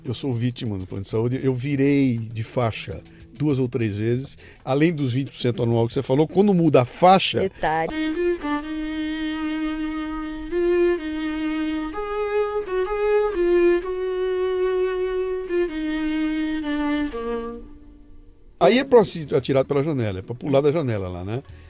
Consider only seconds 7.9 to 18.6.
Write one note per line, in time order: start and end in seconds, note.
7.90 8.14 D#4
8.14 8.38 F4
8.42 8.62 D4
8.62 10.50 D#4
10.50 10.98 F4
10.98 11.92 D#4
11.93 12.64 G#4
12.67 12.86 F#4
12.86 13.33 G#4
13.34 13.82 F4
13.82 15.47 F#4
15.48 15.68 F4
15.68 16.62 D#4
16.62 17.10 D4
17.12 17.59 A#3